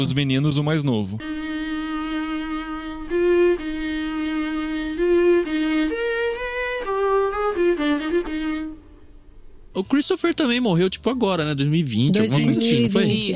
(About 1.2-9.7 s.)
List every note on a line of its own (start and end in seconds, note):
1.20 3.07 D#4
3.10 3.57 F4
3.58 4.97 D#4
4.97 5.44 F4
5.45 5.90 D#4
5.90 6.36 A#4
6.36 6.83 B4
6.85 7.32 G4
7.32 7.55 G#4
7.56 7.77 F4
7.77 7.99 D4
7.99 8.11 D#4
8.11 8.22 F4
8.26 8.73 D#4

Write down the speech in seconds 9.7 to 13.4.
O Christopher também morreu, tipo, agora, né? 2020, alguma coisa assim, não foi? 2020.